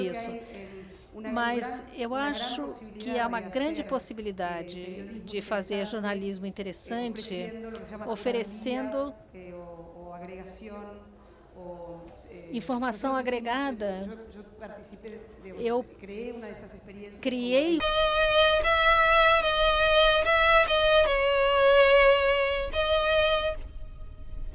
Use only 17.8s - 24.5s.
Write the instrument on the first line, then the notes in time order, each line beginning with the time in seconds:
violin
17.80 D#5
18.63 E5
19.42 D#5
20.25 E5
20.67 D#5
21.06 C#5
22.72 D#5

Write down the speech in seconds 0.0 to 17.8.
isso. Mas eu acho que há uma grande possibilidade de fazer jornalismo interessante, oferecendo informação agregada. Eu criei